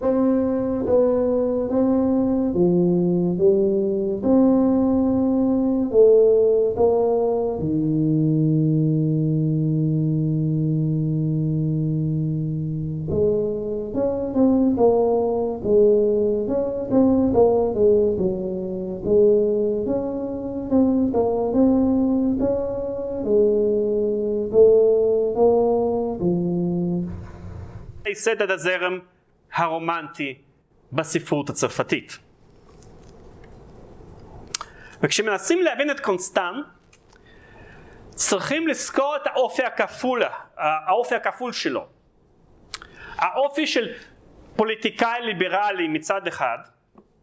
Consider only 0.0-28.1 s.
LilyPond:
\new Staff \with { instrumentName = "tuba" } { \time 4/4 \tempo 4 = 71 c'4 b4 c'4 f4 | g4 c'2 a4 | ais4 dis2.~ | dis2.~ dis8 gis8~ |
gis8 cis'8 c'8 ais4 gis4 cis'8 | c'8 ais8 gis8 fis4 gis4 cis'8~ | cis'8 c'8 ais8 c'4 cis'4 gis8~ | gis4 a4 ais4 f4 | }